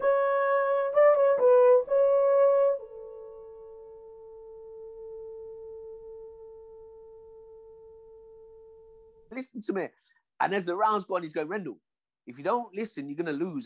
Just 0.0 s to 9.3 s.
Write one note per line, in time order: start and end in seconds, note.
0.00 0.93 C#5
0.93 1.15 D5
1.15 1.38 C#5
1.38 1.85 B4
1.87 2.79 C#5
2.79 9.30 A4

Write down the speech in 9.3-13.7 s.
Listen to me. And as the rounds go on, he's going, Rendall, if you don't listen, you're going to lose.